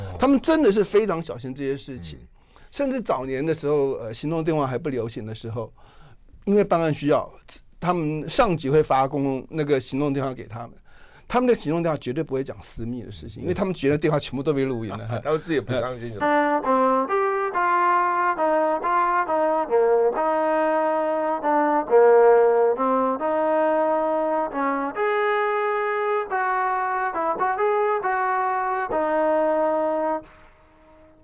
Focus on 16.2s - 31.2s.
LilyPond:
\new Staff \with { instrumentName = "trombone" } { \time 4/4 \tempo 4 = 137 d'4 c'4 g'4 f'4~ | f'4 dis'4 f'4 dis'4 | ais4 dis'2. | d'4 ais2 c'4 |
dis'2. cis'4 | gis'2. fis'4~ | fis'4 e'8 fis'8 gis'4 fis'4~ | fis'4 dis'2. | }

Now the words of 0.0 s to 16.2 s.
他们真的是非常小心这些事情，甚至早年的时候，呃，行动电话还不流行的时候，因为办案需要，他们上级会发公共那个行动电话给他们。他们的行动电话绝对不会讲私密的事情，因为他们觉得电话全部都被录音了， 他们自己也不相信。